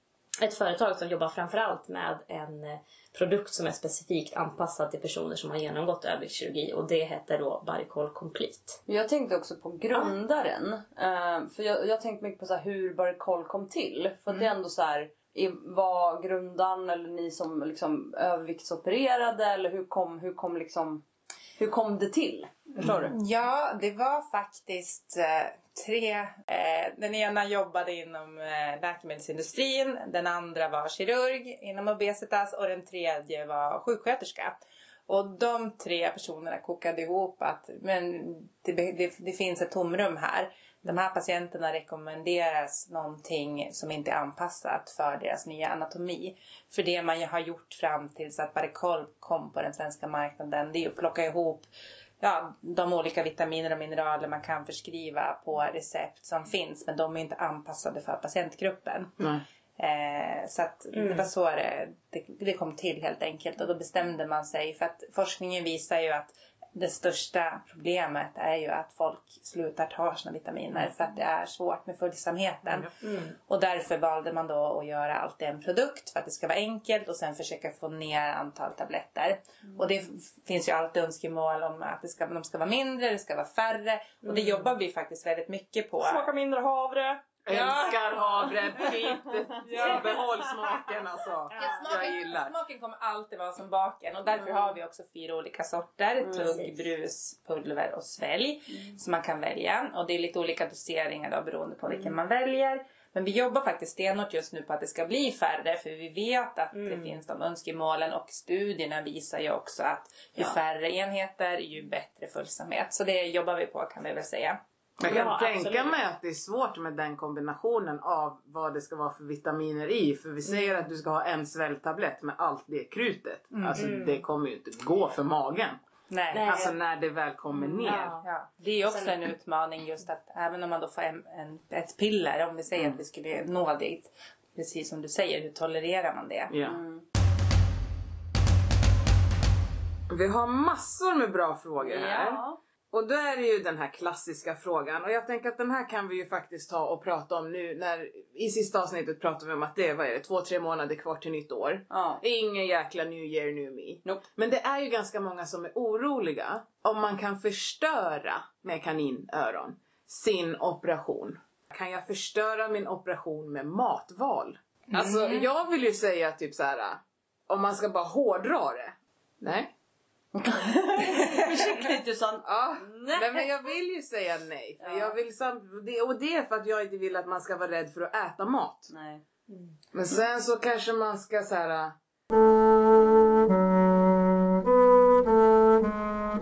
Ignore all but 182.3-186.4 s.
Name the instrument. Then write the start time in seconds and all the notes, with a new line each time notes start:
bassoon
182.30 A3
183.47 F#3
184.63 B3
185.25 A3
185.80 G#3